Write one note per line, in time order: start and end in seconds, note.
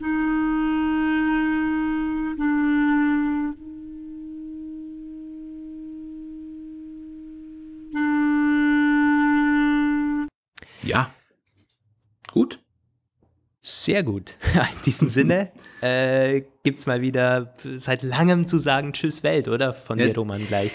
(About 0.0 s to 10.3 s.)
0.00 2.35 D#4
2.36 3.53 D4
3.53 7.93 D#4
7.93 10.28 D4